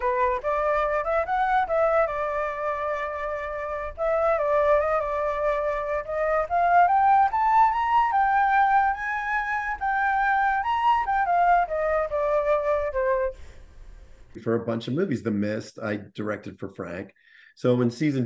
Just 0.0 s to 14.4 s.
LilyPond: \new Staff \with { instrumentName = "flute" } { \time 4/4 \tempo 4 = 144 b'4 d''4. e''8 fis''4 | e''4 d''2.~ | d''4. e''4 d''4 dis''8 | d''2~ d''8 dis''4 f''8~ |
f''8 g''4 a''4 ais''4 g''8~ | g''4. gis''2 g''8~ | g''4. ais''4 g''8 f''4 | dis''4 d''2 c''4 | }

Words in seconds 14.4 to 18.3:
for a bunch of movies. The mist i directed for frank. So when season